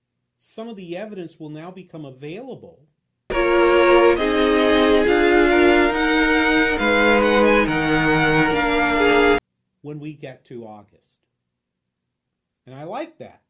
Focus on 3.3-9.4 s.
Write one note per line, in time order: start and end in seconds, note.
3.30 4.17 A#3
3.30 4.19 F4
3.30 4.17 A#4
3.30 4.16 C#5
4.16 5.04 C4
4.16 5.04 D#4
4.16 5.48 G#4
4.16 5.03 D#5
5.04 5.90 D4
5.04 5.91 F4
5.04 5.93 F5
5.50 6.79 A#4
5.90 6.77 D#4
5.90 8.51 D#4
5.90 6.77 F#5
6.77 7.66 G#3
6.77 7.65 B4
6.77 7.21 F5
7.22 7.44 F#5
7.44 7.66 G#5
7.65 8.51 D#3
7.65 8.96 A#4
7.65 8.54 F#5
8.51 9.38 A#3
8.51 9.38 D4
8.51 9.39 F5
8.98 9.39 G#4